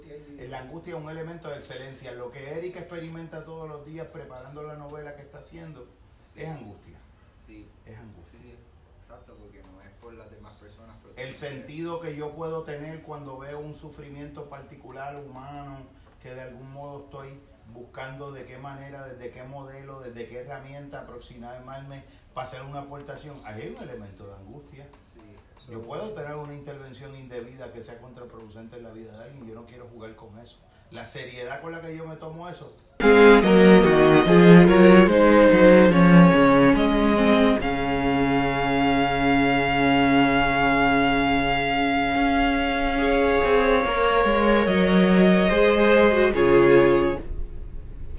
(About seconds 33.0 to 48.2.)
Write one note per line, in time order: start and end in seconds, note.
33.00 33.42 G#3
33.00 33.42 C4
33.00 33.43 G#4
33.00 33.41 F5
33.41 33.84 F#3
33.41 34.25 A#3
33.41 33.83 A#4
33.41 34.66 D#5
33.83 34.26 D#3
33.83 34.25 F#4
34.26 34.67 F3
34.26 35.10 F4
34.26 34.66 G#4
34.66 35.06 F#3
34.66 35.07 A#4
34.66 35.09 C#5
35.06 35.48 G#3
35.06 35.91 D#4
35.06 42.98 G#4
35.06 35.91 C5
35.52 35.89 F#3
35.89 36.30 F3
35.89 37.16 C#4
35.89 36.75 C#5
36.34 36.73 C#3
36.73 37.57 G#3
36.73 37.59 D#5
37.16 37.57 C4
37.59 42.15 C#3
37.59 42.98 C#4
37.59 44.65 F5
42.15 43.40 C#4
42.98 43.81 G#4
42.98 45.48 C#5
43.44 43.84 C4
43.84 44.24 A#3
43.84 45.50 A#4
44.24 44.66 G#3
44.65 45.49 F#3
44.65 46.32 D#5
45.48 46.33 G#3
45.48 46.11 G#4
45.48 46.31 C5
46.11 46.32 F#4
46.33 47.16 C#3
46.33 47.16 F4
46.33 47.17 G#4
46.33 47.18 C#5